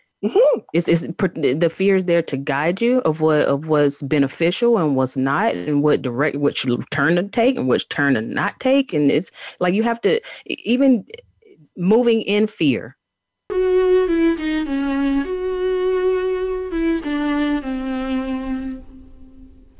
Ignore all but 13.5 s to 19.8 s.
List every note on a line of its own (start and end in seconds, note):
13.50 14.07 F#4
14.07 14.37 E4
14.37 14.65 D#4
14.65 15.24 C#4
15.24 16.71 F#4
16.71 17.01 E4
17.03 17.62 D4
17.62 18.79 C4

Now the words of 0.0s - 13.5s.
Mm-hmm. It's, it's the fear is there to guide you of what of what's beneficial and what's not, and what direct which turn to take and which turn to not take. And it's like you have to even moving in fear.